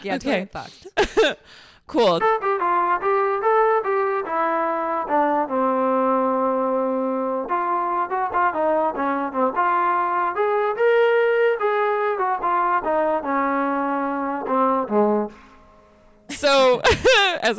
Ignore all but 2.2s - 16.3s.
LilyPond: \new Staff \with { instrumentName = "trombone" } { \time 4/4 \tempo 4 = 147 a'8 g'8 f'4 g'4 a'4 | g'4 e'2 d'4 | c'1~ | c'4 f'4. fis'8 f'8 dis'8~ |
dis'8 cis'4 c'8 f'2 | gis'4 ais'2 gis'4~ | gis'8 fis'8 f'4 dis'4 cis'4~ | cis'2 c'4 gis4 | }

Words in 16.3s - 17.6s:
So, as